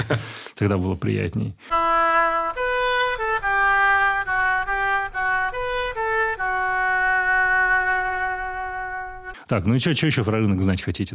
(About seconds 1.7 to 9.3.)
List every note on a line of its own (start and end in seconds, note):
1.70 2.53 E4
2.55 3.18 B4
3.18 3.39 A4
3.42 4.25 G4
4.25 4.66 F#4
4.66 5.08 G4
5.13 5.52 F#4
5.52 5.95 B4
5.95 6.37 A4
6.37 9.34 F#4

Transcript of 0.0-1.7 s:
Тогда было приятней.